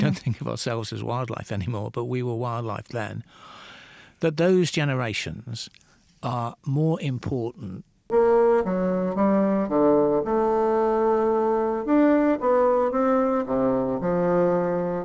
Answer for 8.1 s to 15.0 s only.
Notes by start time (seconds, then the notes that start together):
8.10 A#3
8.64 F#3
9.15 G3
9.68 D3
10.24 A3
11.85 D4
12.40 B3
12.91 C4
13.46 C3
14.00 F3